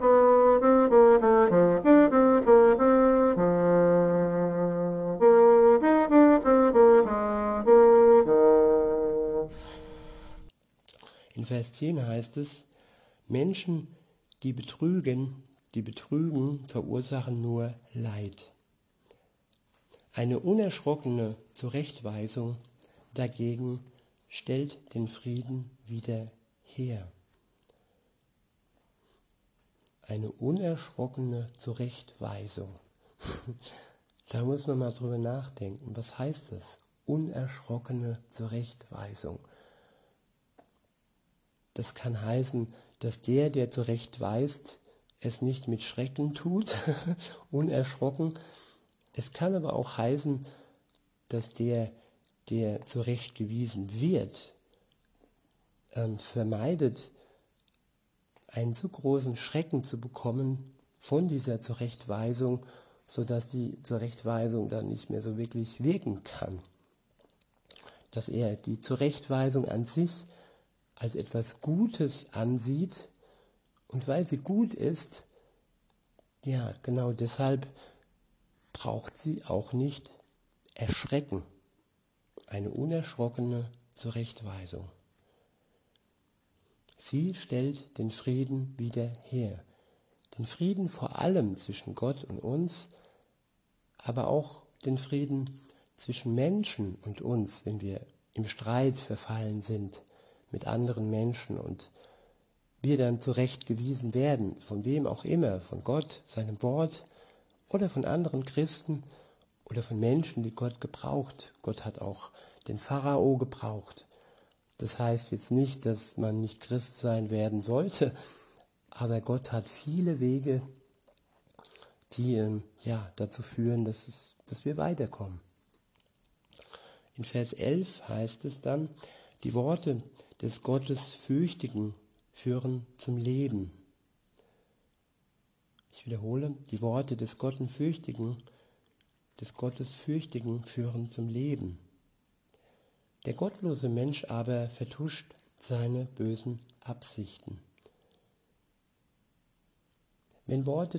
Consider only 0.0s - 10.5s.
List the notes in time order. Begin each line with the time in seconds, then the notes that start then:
0.00 B3
0.60 C4
0.89 A#3
1.20 A3
1.49 F3
1.84 D4
2.10 C4
2.45 A#3
2.77 C4
3.36 F3
5.19 A#3
5.80 D#4
6.09 D4
6.43 C4
6.73 A#3
7.04 G#3
7.64 A#3
8.24 D#3